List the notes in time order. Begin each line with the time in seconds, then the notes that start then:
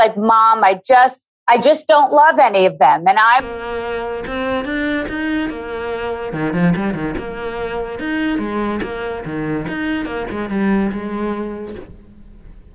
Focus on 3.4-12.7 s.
3.40 A#3
4.26 C4
4.64 D4
5.08 D#4
5.49 A#3
6.32 D#3
6.53 F3
6.76 G3
6.94 D#3
7.18 A#3
7.99 D#4
8.38 G#3
8.82 A#3
9.25 D#3
9.67 D#4
10.05 A#3
10.30 G#3
10.49 G3
10.91 G#3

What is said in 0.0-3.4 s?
like, mom, I just, I just don't love any of them. And I